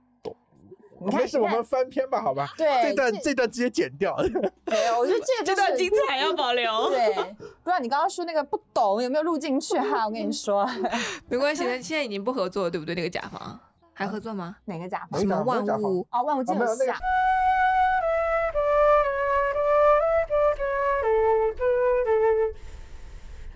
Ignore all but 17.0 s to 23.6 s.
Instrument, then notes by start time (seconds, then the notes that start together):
flute
17.00 F#5
18.01 E5
18.54 D5
19.03 C#5
19.53 D5
20.00 E5
20.29 D5
20.58 C#5
21.02 A4
21.59 B4
22.04 A4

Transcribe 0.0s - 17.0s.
懂，你看没事，我们翻篇吧，好吧？对这段这这段直接剪掉。没有，我觉得这个这段精彩要保留。对，不知道你刚刚说那个不懂有没有录进去哈？我跟你说，没关系，那现在已经不合作了，对不对？那个甲方还合作吗？哪个甲方么万物哦，万物皆哦没有有戏啊！